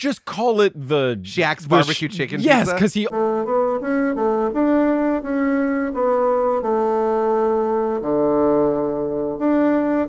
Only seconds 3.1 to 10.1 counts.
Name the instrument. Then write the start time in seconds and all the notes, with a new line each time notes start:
bassoon
3.10 A3
3.44 B3
3.80 C#4
4.15 A3
4.53 D4
5.22 C#4
5.94 B3
6.61 A3
8.01 D3
9.38 D4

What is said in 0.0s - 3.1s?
Just call it the Shaq's the barbecue chicken Yes, because he Yeah.